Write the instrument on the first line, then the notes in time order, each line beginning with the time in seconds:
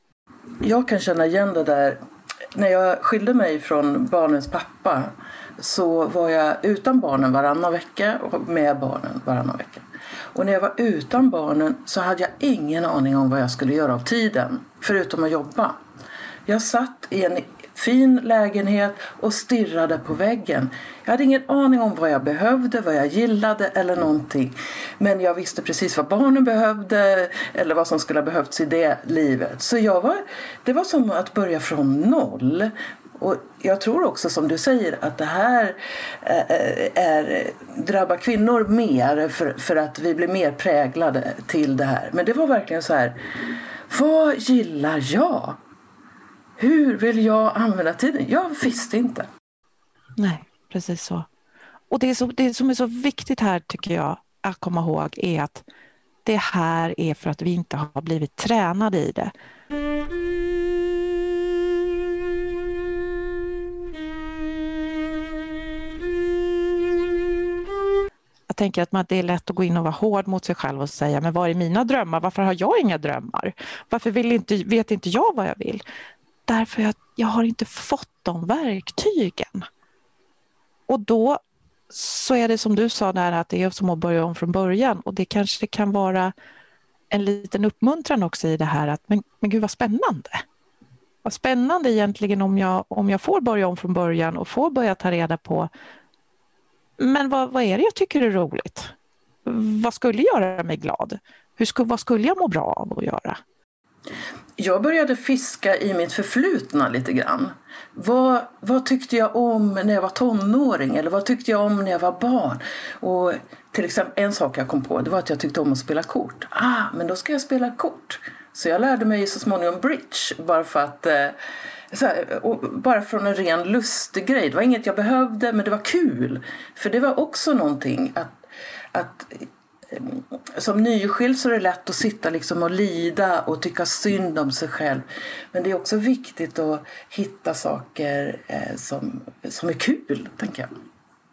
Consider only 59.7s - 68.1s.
viola
59.70 D4
60.09 F4
63.92 D#4
66.00 F4
67.67 G4